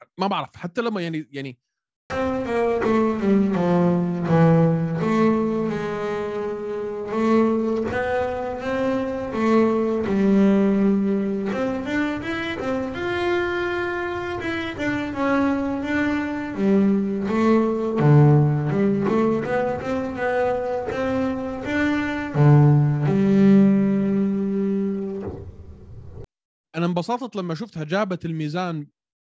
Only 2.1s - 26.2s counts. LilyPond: \new Staff \with { instrumentName = "double bass" } { \time 4/4 \tempo 4 = 83 c'8 ais8 a8 g8 f4 e4 | a4 gis2 a4 | b4 c'4 a4 g4~ | g4 c'8 d'8 e'8 c'8 f'4~ |
f'4 e'8 d'8 cis'4 d'4 | g4 a4 d4 g8 a8 | b8 c'8 b4 c'4 d'4 | d4 g2. | }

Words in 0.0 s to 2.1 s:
ما بعرف حتى لما يعني يعني